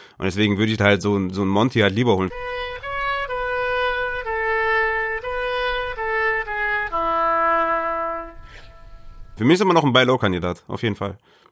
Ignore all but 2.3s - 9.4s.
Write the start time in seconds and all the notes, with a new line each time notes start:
2.30 B4
2.82 C#5
3.28 B4
4.24 A4
5.23 B4
5.96 A4
6.46 G#4
6.91 E4